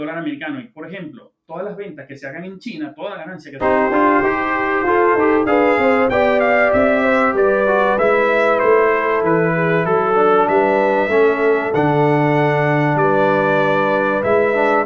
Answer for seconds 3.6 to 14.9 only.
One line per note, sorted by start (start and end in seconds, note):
3.60 3.90 C4
3.60 3.91 D#4
3.60 4.85 G4
3.60 5.46 C5
3.90 4.22 D4
3.90 4.23 F4
4.22 4.83 D#4
4.22 4.86 G4
4.83 5.14 F4
4.83 5.18 F4
4.83 5.48 A4
5.14 5.45 D#4
5.14 5.46 G4
5.45 5.77 D4
5.45 6.09 G#4
5.45 5.79 B4
5.45 6.08 F5
5.77 6.09 C4
5.77 6.12 C5
6.09 6.72 B3
6.09 7.66 G4
6.09 7.03 D5
6.09 6.40 G5
6.40 6.71 F5
6.72 7.33 C4
6.72 7.35 E5
7.03 7.34 C5
7.33 7.96 G3
7.33 8.91 B4
7.33 7.98 D5
7.66 7.98 F#4
7.97 8.60 G#3
7.97 10.15 E4
7.97 8.59 E5
8.59 9.22 A3
8.59 9.21 C5
8.91 9.53 A4
9.22 9.85 E3
9.22 9.85 B4
9.54 9.84 G#4
9.84 10.47 F#3
9.84 10.46 A4
9.84 10.48 A4
10.15 11.09 D4
10.48 11.08 G3
10.48 11.12 B4
10.48 11.72 E5
11.08 11.70 A3
11.08 11.73 C#4
11.08 12.98 A4
11.74 12.95 D3
11.74 14.23 D4
11.74 12.97 F#5
12.95 14.20 G3
12.95 14.86 B4
12.95 14.22 D5
14.23 14.86 G#3
14.23 14.54 E4
14.23 14.85 E5
14.54 14.86 D4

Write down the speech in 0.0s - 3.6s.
dólar americano. Y, por ejemplo, todas las ventas que se hagan en China, toda la ganancia que